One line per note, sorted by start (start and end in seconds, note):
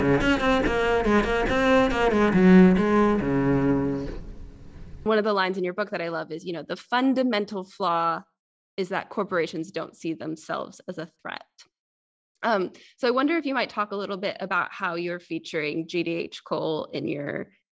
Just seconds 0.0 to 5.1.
0.00 0.21 C#3
0.21 0.40 C#4
0.40 0.61 C4
0.66 1.05 A#3
1.05 1.23 G#3
1.23 1.45 A#3
1.49 1.91 C4
1.91 2.11 A#3
2.11 2.32 G#3
2.33 2.76 F#3
2.77 3.20 G#3
3.21 4.06 C#3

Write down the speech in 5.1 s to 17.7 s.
one of the lines in your book that I love is, you know, the fundamental flaw is that corporations don't see themselves as a threat. Um, so I wonder if you might talk a little bit about how you're featuring GDH Cole in your